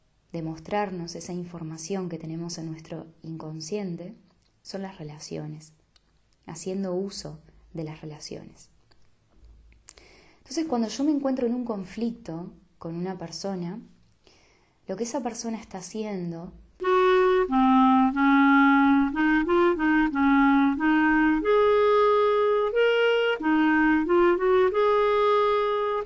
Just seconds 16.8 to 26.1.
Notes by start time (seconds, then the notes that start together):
16.80 F#4
17.48 C4
18.12 C#4
19.11 D#4
19.45 F4
19.75 D#4
20.11 C#4
20.76 D#4
21.41 G#4
22.72 A#4
23.39 D#4
24.05 F4
24.37 F#4
24.71 G#4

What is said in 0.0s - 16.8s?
de mostrarnos esa información que tenemos en nuestro inconsciente son las relaciones, haciendo uso de las relaciones. Entonces, cuando yo me encuentro en un conflicto con una persona, lo que esa persona está haciendo